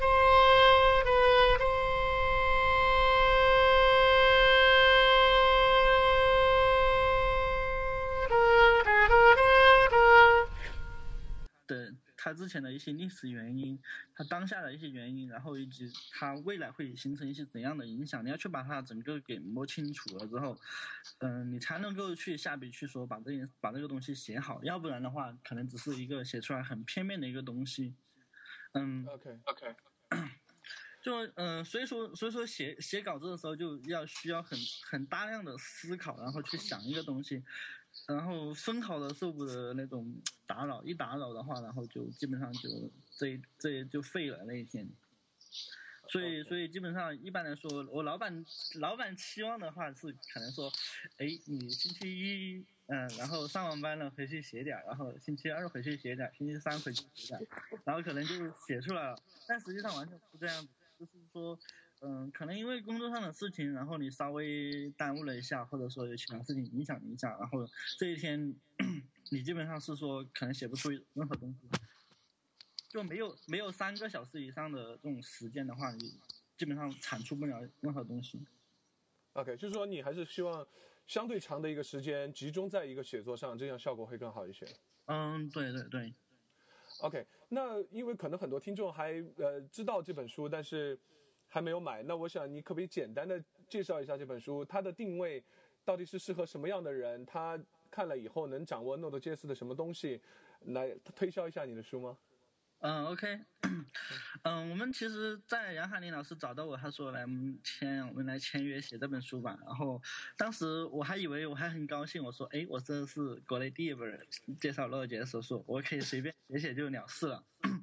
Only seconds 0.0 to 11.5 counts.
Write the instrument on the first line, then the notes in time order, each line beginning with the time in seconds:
oboe
0.00 C5
1.04 B4
1.59 C5
8.30 A#4
8.85 G#4
9.09 A#4
9.36 C5
9.91 A#4